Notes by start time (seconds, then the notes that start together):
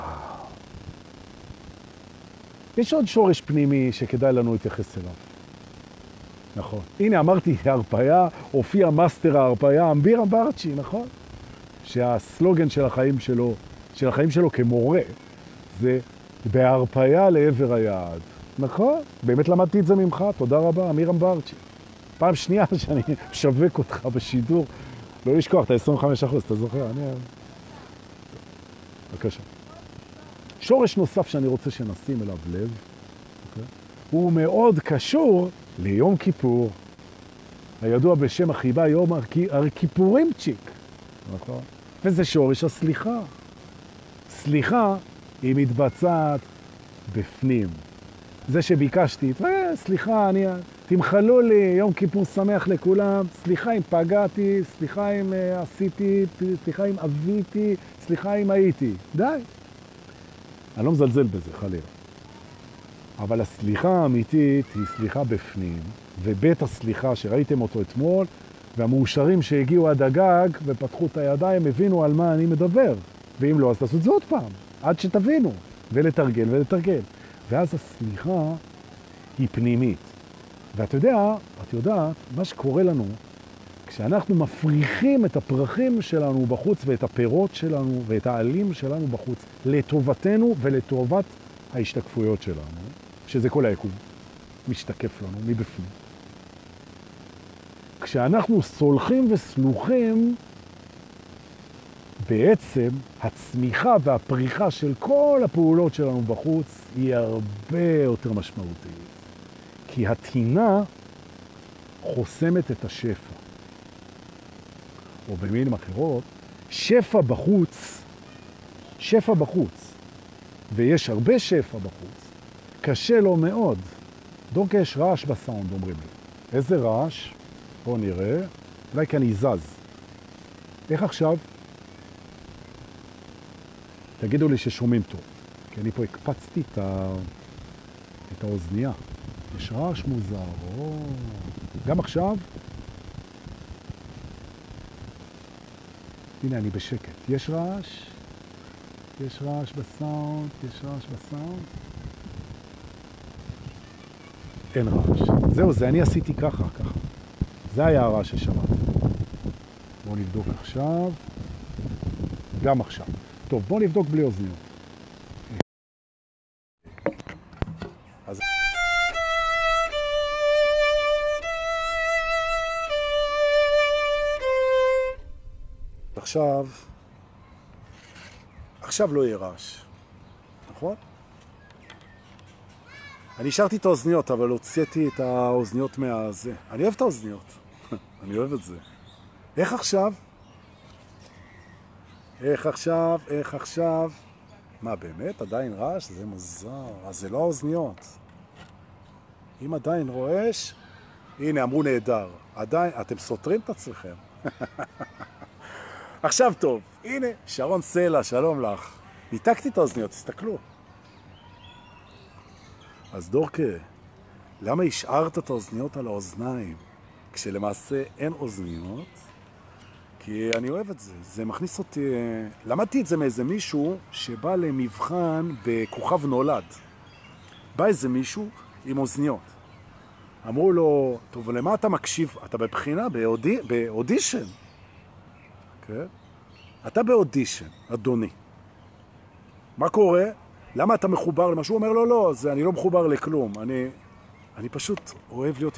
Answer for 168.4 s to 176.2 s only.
168.40 G5
168.74 F5
169.13 E5
169.91 D5
171.42 E5
172.89 D5
174.40 C5